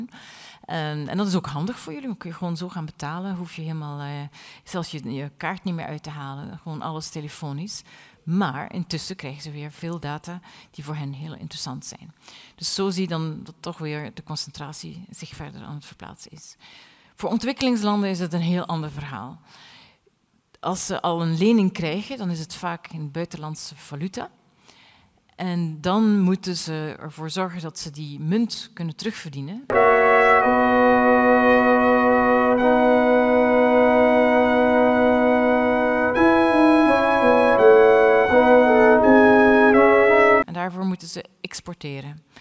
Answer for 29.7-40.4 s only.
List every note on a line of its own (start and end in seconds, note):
29.70 30.44 A#3
29.70 32.59 F#4
29.70 30.41 C#5
29.70 30.42 E5
30.42 36.15 B3
30.42 36.85 B4
30.42 32.56 D#5
32.57 36.14 D#4
32.57 36.14 F#5
36.14 38.28 E4
36.14 36.51 E4
36.14 37.57 G#5
36.51 36.85 D#4
36.85 37.21 C#4
36.85 38.30 C#5
37.21 37.57 B3
37.58 38.29 A3
37.58 39.01 F#5
38.30 39.01 B3
38.30 39.73 D#4
38.30 38.66 B4
38.66 38.99 A4
38.99 39.73 C4
38.99 40.42 G#4
38.99 39.73 G#5
39.73 40.43 C#4
39.73 40.08 C#4
39.73 40.43 E5
40.08 40.43 D#4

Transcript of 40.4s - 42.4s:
En daarvoor moeten ze exporteren.